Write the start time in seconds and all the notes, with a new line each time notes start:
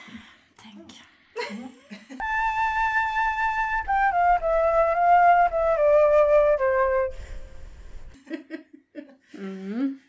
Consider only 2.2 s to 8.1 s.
2.20 A5
3.87 G5
4.11 F5
4.40 E5
4.94 F5
5.50 E5
5.76 D5
6.58 C5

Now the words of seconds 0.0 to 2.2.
Tänk.